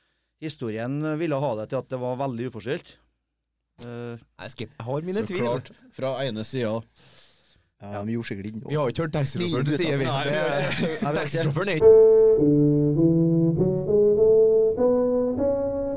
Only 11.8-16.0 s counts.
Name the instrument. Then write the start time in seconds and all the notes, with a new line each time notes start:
tuba
11.80 A3
12.38 D3
12.95 E3
13.58 F#3
13.86 G#3
14.16 A3
14.77 B3
15.37 C#4